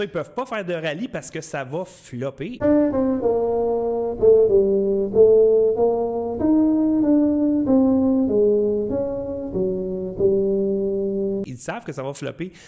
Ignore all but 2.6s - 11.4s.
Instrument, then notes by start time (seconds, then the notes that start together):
tuba
2.61 D4
2.92 C4
3.21 A#3
4.20 A3
4.48 G3
5.13 A3
5.76 A#3
6.39 D#4
7.02 D4
7.66 C4
8.28 G#3
8.89 C#4
9.53 F#3
10.18 G3